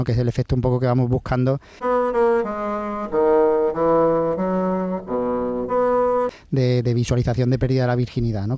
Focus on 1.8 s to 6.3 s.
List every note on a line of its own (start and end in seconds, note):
1.81 2.12 B3
2.12 2.43 A#3
2.43 3.08 G#3
3.11 3.73 D#3
3.73 4.36 E3
4.36 5.01 F#3
5.06 5.67 B2
5.67 6.29 B3